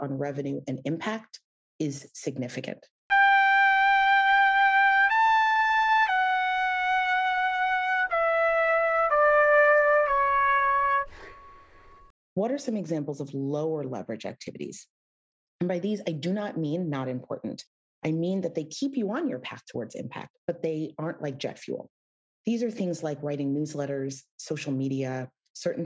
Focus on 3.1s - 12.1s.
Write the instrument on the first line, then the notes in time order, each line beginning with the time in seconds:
trumpet
3.10 G5
5.10 A5
6.08 F#5
8.10 E5
9.10 D5
10.07 C#5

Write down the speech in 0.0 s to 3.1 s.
on revenue and impact is significant.